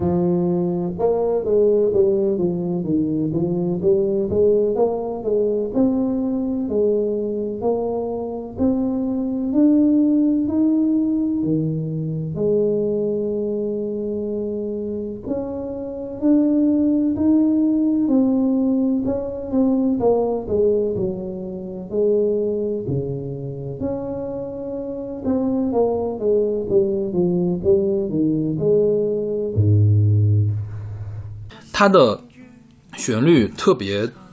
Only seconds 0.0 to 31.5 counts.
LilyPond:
\new Staff \with { instrumentName = "tuba" } { \time 4/4 \tempo 4 = 63 f4 ais8 gis8 g8 f8 dis8 f8 | g8 gis8 ais8 gis8 c'4 gis4 | ais4 c'4 d'4 dis'4 | dis4 gis2. |
cis'4 d'4 dis'4 c'4 | cis'8 c'8 ais8 gis8 fis4 gis4 | cis4 cis'4. c'8 ais8 gis8 | g8 f8 g8 dis8 gis4 gis,4 | }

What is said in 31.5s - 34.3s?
它的旋律特别